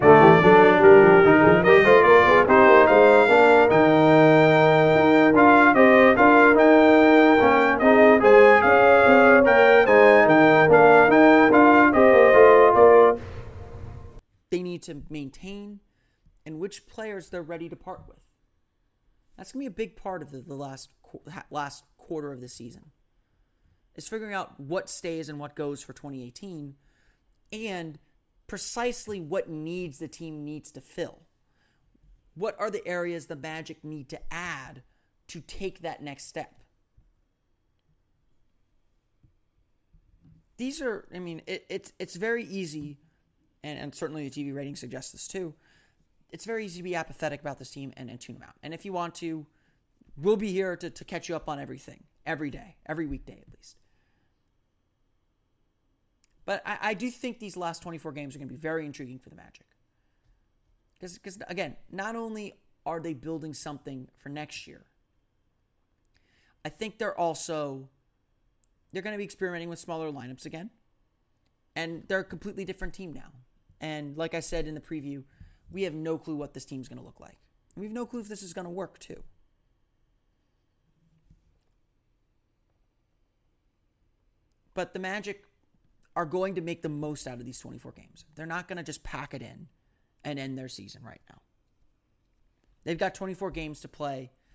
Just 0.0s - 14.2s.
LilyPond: <<
  \new Staff \with { instrumentName = "trumpet" } { \time 4/4 \tempo 4 = 146 d''2 ais'2 | dis''4 d''4 c''4 f''4~ | f''4 g''2.~ | g''4 f''4 dis''4 f''4 |
g''2. dis''4 | gis''4 f''2 g''4 | gis''4 g''4 f''4 g''4 | f''4 dis''2 d''4 | }
  \new Staff \with { instrumentName = "horn" } { \time 4/4 fis'8 g'8 a'4 g'4. gis'8 | ais'8 c''8 ais'8 gis'8 g'4 c''4 | ais'1~ | ais'2 c''4 ais'4~ |
ais'2. gis'4 | c''4 cis''2. | c''4 ais'2.~ | ais'4 c''2 ais'4 | }
  \new Staff \with { instrumentName = "trombone" } { \time 4/4 a4 d'2 dis'4 | g'8 f'4. dis'2 | d'4 dis'2.~ | dis'4 f'4 g'4 f'4 |
dis'2 cis'4 dis'4 | gis'2. ais'4 | dis'2 d'4 dis'4 | f'4 g'4 f'2 | }
  \new Staff \with { instrumentName = "tuba" } { \time 4/4 d8 e8 fis4 g8 f8 dis8 f8 | g8 a8 ais8 b8 c'8 ais8 gis4 | ais4 dis2. | dis'4 d'4 c'4 d'4 |
dis'2 ais4 c'4 | gis4 cis'4 c'4 ais4 | gis4 dis4 ais4 dis'4 | d'4 c'8 ais8 a4 ais4 | }
>>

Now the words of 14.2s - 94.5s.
they need to maintain and which players they're ready to part with. That's going to be a big part of the, the last last quarter of the season. Is figuring out what stays and what goes for 2018 and precisely what needs the team needs to fill. What are the areas the Magic need to add to take that next step? These are, I mean, it, it's it's very easy, and, and certainly the TV rating suggests this too. It's very easy to be apathetic about this team and, and tune them out. And if you want to, we'll be here to, to catch you up on everything every day, every weekday at least. But I, I do think these last 24 games are going to be very intriguing for the Magic. Because, because again, not only are they building something for next year, I think they're also they're going to be experimenting with smaller lineups again. And they're a completely different team now. And like I said in the preview, we have no clue what this team's going to look like. We have no clue if this is going to work too. But the Magic are going to make the most out of these 24 games. They're not going to just pack it in and end their season right now. They've got 24 games to play.